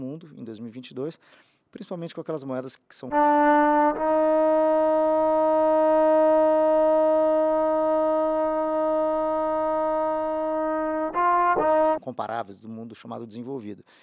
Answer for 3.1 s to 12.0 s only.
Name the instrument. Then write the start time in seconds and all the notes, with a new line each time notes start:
trombone
3.10 D4
3.95 D#4
11.14 F4
11.59 D#4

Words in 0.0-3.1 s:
mundo em 2022 principalmente com aquelas moedas que são